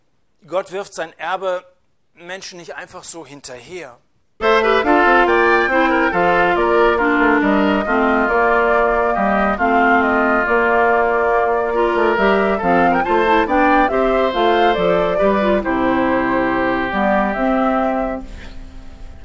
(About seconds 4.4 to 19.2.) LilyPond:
<<
  \new Staff \with { instrumentName = "flute" } { \time 4/4 \tempo 4 = 139 e''4 f''4 g''2 | f''4 d''4 ais'4 dis''4~ | dis''4 d''2 dis''4 | f''4 dis''4 d''2~ |
d''2 e''4 f''8. g''16 | a''4 g''4 e''4 f''4 | d''2 c''2~ | c''4 d''4 e''2 | }
  \new Staff \with { instrumentName = "oboe" } { \time 4/4 c''8 b'8 a'4 d''4 c''8 ais'8 | a'4 ais'4 f'4 ais'4 | f'2. g'4 | f'1~ |
f'4 ais'2 a'8. ais'16 | c''4 d''4 c''2~ | c''4 b'4 g'2~ | g'1 | }
  \new Staff \with { instrumentName = "clarinet" } { \time 4/4 a'8 g'8 f'2 e'4 | f'2 d'2 | c'4 ais2. | c'2 ais2~ |
ais4 f'4 g'4 c'4 | f'8 e'8 d'4 g'4 f'4 | a'4 g'8 f'8 e'2~ | e'4 b4 c'2 | }
  \new Staff \with { instrumentName = "bassoon" } { \time 4/4 a4 d'8 c'8 ais4 c'4 | f4 ais4. a8 g4 | a4 ais2 g4 | a2 ais2~ |
ais4. a8 g4 f4 | a4 b4 c'4 a4 | f4 g4 c2~ | c4 g4 c'2 | }
>>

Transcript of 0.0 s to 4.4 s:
Gott wirft sein Erbe Menschen nicht einfach so hinterher.